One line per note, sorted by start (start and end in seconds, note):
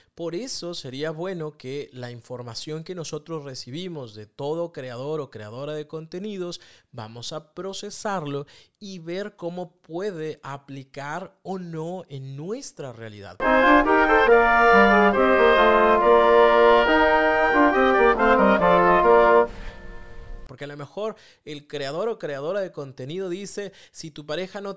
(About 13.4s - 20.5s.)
13.40 13.65 C4
13.40 13.61 D#4
13.40 13.83 C5
13.40 13.86 G#5
13.61 13.84 D4
13.61 13.82 F4
13.84 14.25 D#4
13.84 14.06 G4
13.84 14.07 A#4
13.84 14.28 G5
14.08 14.26 A4
14.08 14.30 C5
14.25 14.68 A#3
14.25 14.91 A#4
14.25 15.12 D5
14.25 15.14 F5
14.72 15.15 G3
14.91 15.13 G#4
15.12 15.37 C4
15.12 15.56 G4
15.12 15.98 C5
15.12 16.00 D#5
15.37 15.56 A#3
15.56 15.99 A3
15.56 16.86 F4
16.00 16.87 A#3
16.00 17.73 A#4
16.00 16.86 D5
16.86 17.52 D#4
16.86 18.16 G5
17.53 17.74 D4
17.53 17.72 F4
17.72 17.95 C4
17.72 18.15 G4
17.72 17.93 D#5
17.93 18.14 A#3
17.93 18.15 D5
18.14 18.36 A3
18.14 18.60 C4
18.14 18.37 C5
18.14 18.37 F5
18.37 18.58 G3
18.37 18.58 A#4
18.37 18.58 D#5
18.58 19.01 F3
18.58 19.46 F4
18.58 19.03 A4
18.58 18.80 D5
18.84 19.04 D#5
19.02 19.45 A#3
19.02 19.46 A#4
19.02 19.47 D5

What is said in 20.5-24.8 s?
Porque a lo mejor el creador o creadora de contenido dice, si tu pareja no